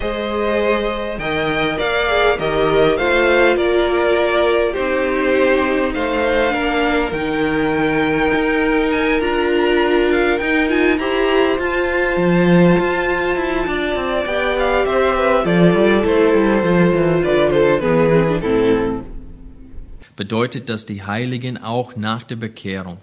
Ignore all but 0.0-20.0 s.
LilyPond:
<<
  \new Staff \with { instrumentName = "violin" } { \time 4/4 \tempo 4 = 101 dis''2 g''4 f''4 | dis''4 f''4 d''2 | c''2 f''2 | g''2. gis''8 ais''8~ |
ais''4 f''8 g''8 gis''8 ais''4 a''8~ | a''1 | g''8 f''8 e''4 d''4 c''4~ | c''4 d''8 c''8 b'4 a'4 | }
  \new Staff \with { instrumentName = "violin" } { \time 4/4 c''2 dis''4 d''4 | ais'4 c''4 ais'2 | g'2 c''4 ais'4~ | ais'1~ |
ais'2~ ais'8 c''4.~ | c''2. d''4~ | d''4 c''8 b'8 a'2~ | a'4 b'8 a'8 gis'4 e'4 | }
  \new Staff \with { instrumentName = "viola" } { \time 4/4 gis'2 ais'4. gis'8 | g'4 f'2. | dis'2. d'4 | dis'2.~ dis'8 f'8~ |
f'4. dis'8 f'8 g'4 f'8~ | f'1 | g'2 f'4 e'4 | f'2 b8 c'16 d'16 c'4 | }
  \new Staff \with { instrumentName = "cello" } { \time 4/4 gis2 dis4 ais4 | dis4 a4 ais2 | c'2 a4 ais4 | dis2 dis'4. d'8~ |
d'4. dis'4 e'4 f'8~ | f'8 f4 f'4 e'8 d'8 c'8 | b4 c'4 f8 g8 a8 g8 | f8 e8 d4 e4 a,4 | }
>>